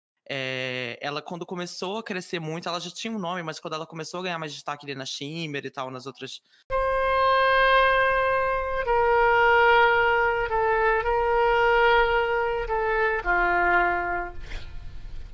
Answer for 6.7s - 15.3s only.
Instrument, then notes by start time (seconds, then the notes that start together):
oboe
6.70 C5
8.86 A#4
10.49 A4
11.03 A#4
12.68 A4
13.24 F4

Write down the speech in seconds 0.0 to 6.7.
é, ela quando começou a crescer muito, ela já tinha um nome, mas quando ela começou a ganhar mais destaque ali na Shimmer e tal, nas outras